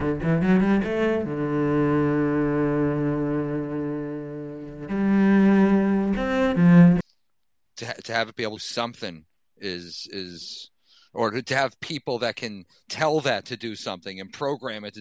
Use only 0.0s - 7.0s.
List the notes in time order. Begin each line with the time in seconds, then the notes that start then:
0.00 D3
0.22 E3
0.41 F#3
0.60 G3
0.83 A3
1.24 D3
4.88 G3
6.16 C4
6.55 F3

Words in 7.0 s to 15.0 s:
to to have it be able to something is is or to, have people that can tell that to do something and program it to